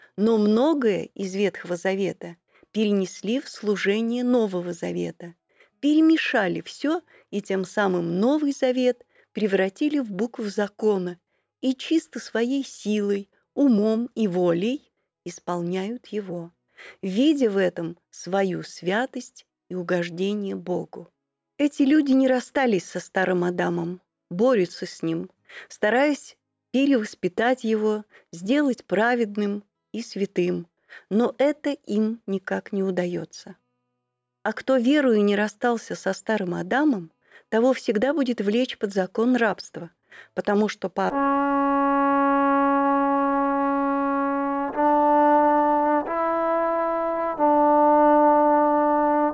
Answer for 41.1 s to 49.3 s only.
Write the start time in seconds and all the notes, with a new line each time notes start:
41.10 C#4
44.73 D4
46.06 E4
47.37 D4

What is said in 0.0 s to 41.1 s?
но многое из Ветхого Завета перенесли в служение Нового Завета, перемешали все и тем самым Новый Завет превратили в букву закона и чисто своей силой, умом и волей исполняют его, видя в этом свою святость и угождение Богу. Эти люди не расстались со старым Адамом, борются с ним, стараясь перевоспитать его, сделать праведным и святым, но это им никак не удается. А кто верою не расстался со старым Адамом, того всегда будет влечь под закон рабства, потому что по